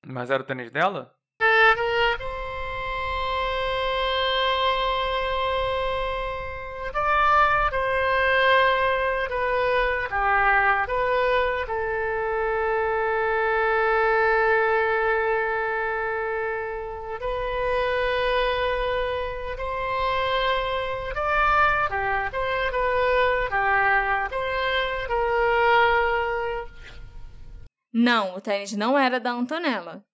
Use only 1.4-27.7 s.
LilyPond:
\new Staff \with { instrumentName = "oboe" } { \time 4/4 \tempo 4 = 76 a'8 ais'8 c''2.~ | c''2. d''4 | c''2 b'4 g'4 | b'4 a'2.~ |
a'1 | b'2. c''4~ | c''4 d''4 g'8 c''8 b'4 | g'4 c''4 ais'2 | }